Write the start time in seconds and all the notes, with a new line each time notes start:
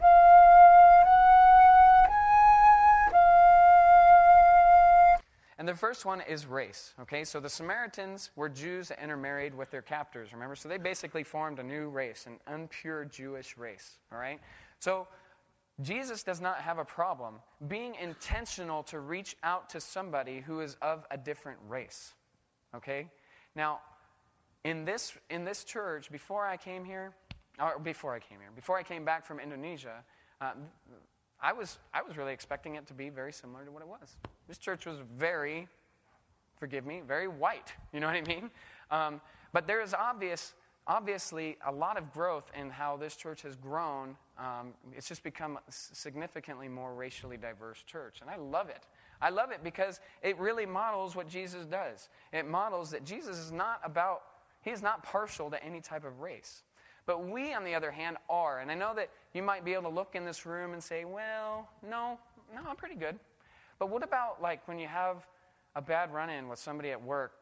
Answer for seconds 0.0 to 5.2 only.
0.00 F5
1.03 F#5
2.07 G#5
3.11 F5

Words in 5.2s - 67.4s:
And the first one is race, okay? So the Samaritans were Jews that intermarried with their captors, remember? So they basically formed a new race, an unpure Jewish race, all right? So Jesus does not have a problem being intentional to reach out to somebody who is of a different race. Okay? Now, in this, in this church, before I came here, or before I came here, before I came back from Indonesia, uh, I, was, I was really expecting it to be very similar to what it was. This church was very, forgive me, very white. You know what I mean? Um, but there is obvious obviously a lot of growth in how this church has grown. Um, it's just become a significantly more racially diverse church. And I love it. I love it because it really models what Jesus does. It models that Jesus is not about, he is not partial to any type of race. But we, on the other hand, are. And I know that you might be able to look in this room and say, well, no, no, I'm pretty good. But what about like when you have a bad run in with somebody at work.